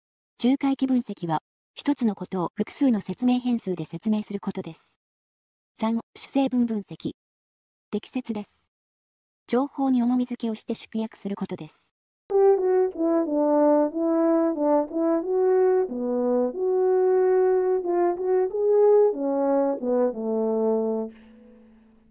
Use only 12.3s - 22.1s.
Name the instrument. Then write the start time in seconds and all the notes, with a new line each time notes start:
horn
12.30 G4
12.57 F#4
12.95 E4
13.25 D4
13.91 E4
14.55 D4
14.90 E4
15.22 F#4
15.89 B3
16.53 F#4
17.83 F4
18.16 F#4
18.50 G#4
19.13 C#4
19.80 B3
20.13 A3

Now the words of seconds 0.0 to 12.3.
重回帰分析は、一つのことを複数の説明変数で説明することです。3、主成分分析。適切です。情報に重み付けをして縮約することです。